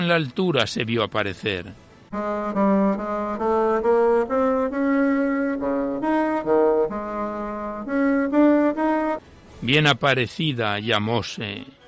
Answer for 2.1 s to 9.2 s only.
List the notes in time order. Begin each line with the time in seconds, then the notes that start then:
2.12 G#3
2.53 G3
2.96 G#3
3.38 A3
3.82 A#3
4.28 C4
4.70 C#4
5.59 C#3
6.01 D#4
6.44 D#3
6.89 G#3
7.85 C#4
8.31 D4
8.75 D#4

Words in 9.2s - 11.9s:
Bien aparecida llamóse,